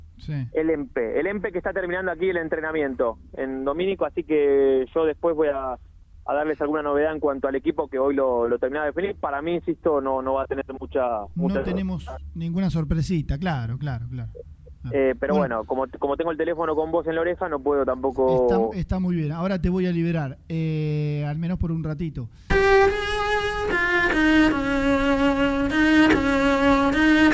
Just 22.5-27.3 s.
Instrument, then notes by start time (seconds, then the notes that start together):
cello
22.50 G4
22.88 G#4
23.71 F4
24.13 D#4
24.51 C#4
25.70 D#4
26.13 C#4
26.93 D#4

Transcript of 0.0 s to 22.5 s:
Sí. El MP. El MP que está terminando aquí el entrenamiento en Domínico, así que yo después voy a a darles alguna novedad en cuanto al equipo que hoy lo, lo termina de definir. Para mí, insisto, no, no va a tener mucha... no tenemos ninguna sorpresita, claro, claro, claro. Eh, pero bueno, como, como tengo el teléfono con vos en la oreja, no puedo tampoco... Está, muy bien, ahora te voy a liberar, eh, al menos por un ratito.